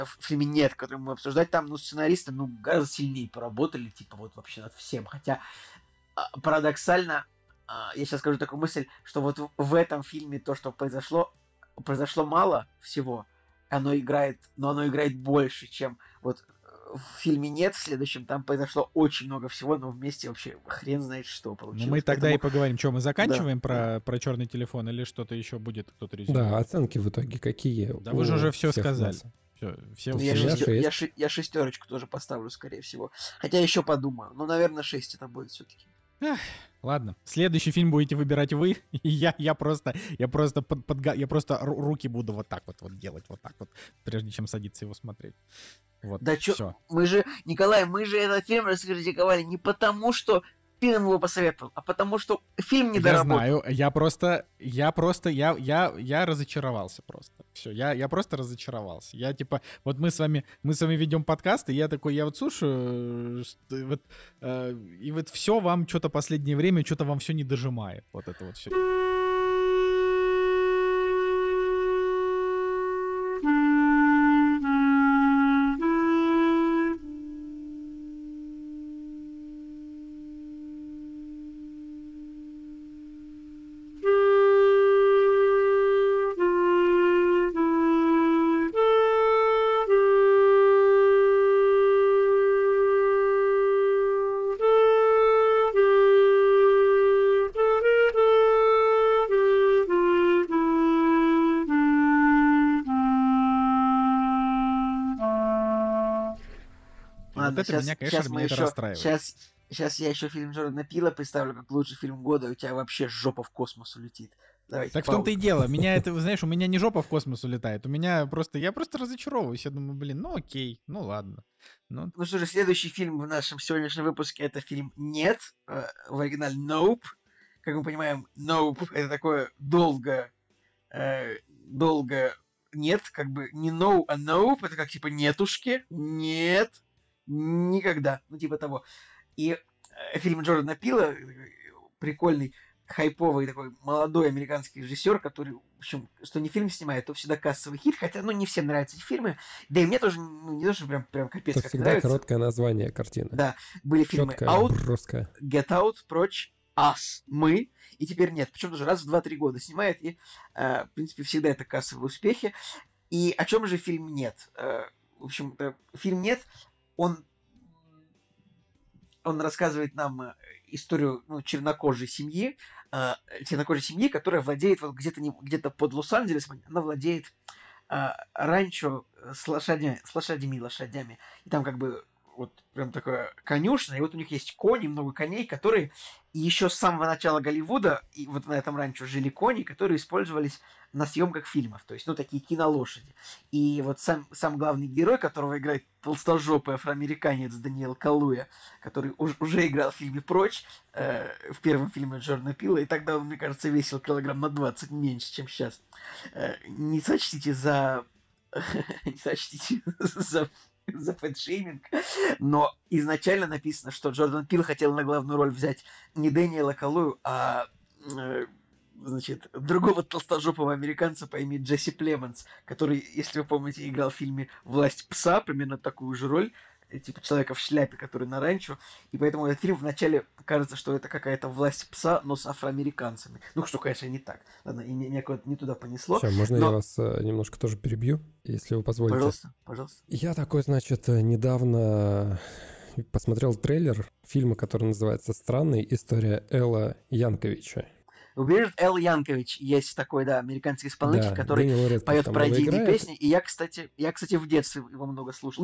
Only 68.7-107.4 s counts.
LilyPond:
\new Staff \with { instrumentName = "clarinet" } { \time 4/4 \tempo 4 = 51 fis'1 | d'4 cis'4 e'4 d'4~ | d'1~ | d'4 g'2 f'4 |
e'4 a'4 g'2~ | g'2 a'4 g'4~ | g'8 a'16 ais'16 a'4 g'8 f'8 e'4 | d'4 c'2 a4 | }